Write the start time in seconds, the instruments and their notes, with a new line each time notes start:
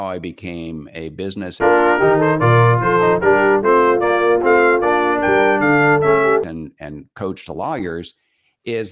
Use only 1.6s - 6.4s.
1.60 tuba A#3, trombone D4, horn F4, trumpet A#4
1.98 tuba D#3, trombone D#4, horn G4
2.17 horn A4, trumpet C5
2.39 tuba A#2, trombone F4, horn A#4, trumpet D5
2.80 tuba F3, horn A4, trumpet C5
3.00 trombone D#4
3.21 tuba G3, trombone D4, horn G4, trumpet A#4
3.61 tuba A3, trombone C4, horn F4, trumpet C5
4.00 trombone A#3, tuba A#3, trumpet D5
4.41 tuba A3, trombone C4, trumpet F5
4.80 tuba A#3, trombone D4, trumpet D5
5.20 horn A#4, trumpet G5
5.26 tuba G3
5.59 tuba D3, horn A4, trumpet F5
6.01 tuba A3, trombone C#4, trumpet E5
6.23 horn G4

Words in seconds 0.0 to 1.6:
I became a business